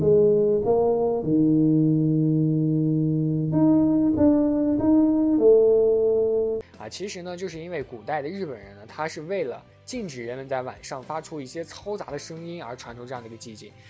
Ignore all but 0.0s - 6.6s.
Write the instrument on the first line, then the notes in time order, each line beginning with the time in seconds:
tuba
0.00 G#3
0.65 A#3
1.23 D#3
3.51 D#4
4.16 D4
4.79 D#4
5.38 A3